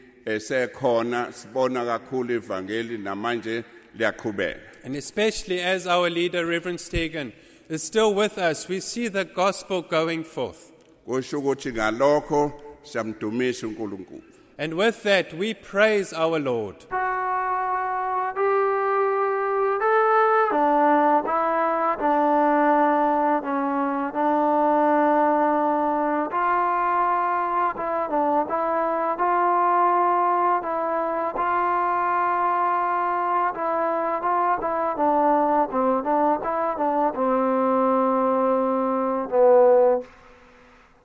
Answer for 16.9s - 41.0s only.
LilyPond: \new Staff \with { instrumentName = "trombone" } { \time 4/4 \tempo 4 = 83 fis'2 g'2 | a'4 d'4 e'4 d'4~ | d'4 cis'4 d'2~ | d'4 f'2 e'8 d'8 |
e'4 f'2 e'4 | f'2. e'4 | f'8 e'8 d'4 c'8 d'8 e'8 d'8 | c'2. b4 | }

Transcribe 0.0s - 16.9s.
esekhona sibona kakhulu ivangeli namanje liyaqhubeka And especially as our leader, Reverend Stegen, is still with us, we see the gospel going forth. kusho ukuthi ngalokho siyamdumisa uNkulunkulu And with that, we praise our Lord.